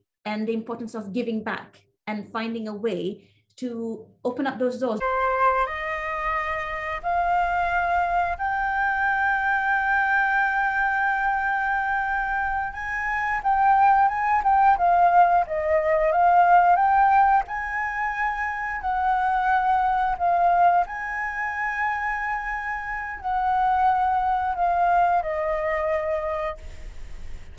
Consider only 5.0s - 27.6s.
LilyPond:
\new Staff \with { instrumentName = "flute" } { \time 4/4 \tempo 4 = 89 c''4 dis''2 f''4~ | f''4 g''2.~ | g''2.~ g''8 gis''8~ | gis''8 g''4 gis''8 g''8 f''4 dis''8~ |
dis''8 f''4 g''4 gis''4.~ | gis''8 fis''2 f''4 gis''8~ | gis''2. fis''4~ | fis''4 f''4 dis''2 | }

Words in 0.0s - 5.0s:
and the importance of giving back and finding a way to open up those doors,